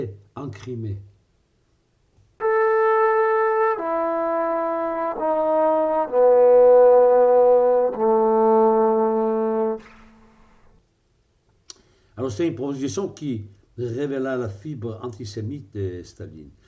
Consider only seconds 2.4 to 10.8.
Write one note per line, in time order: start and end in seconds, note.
2.40 3.77 A4
3.77 5.16 E4
5.19 6.08 D#4
6.08 7.93 B3
7.94 9.79 A3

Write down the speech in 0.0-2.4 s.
en Crimée.